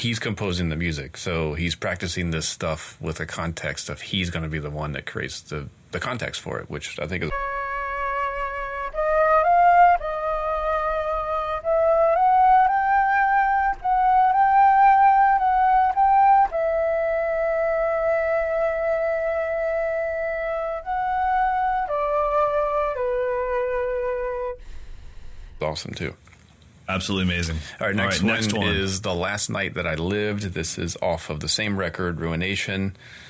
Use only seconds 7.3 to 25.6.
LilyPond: \new Staff \with { instrumentName = "flute" } { \time 4/4 \tempo 4 = 111 cis''2. dis''4 | f''4 dis''2. | e''4 fis''4 g''2 | fis''4 g''2 fis''4 |
g''4 e''2.~ | e''1~ | e''4 fis''2 d''4~ | d''4 b'2. | }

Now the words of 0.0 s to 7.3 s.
He's composing the music, so he's practicing this stuff with a context of he's going to be the one that creates the the context for it, which I think is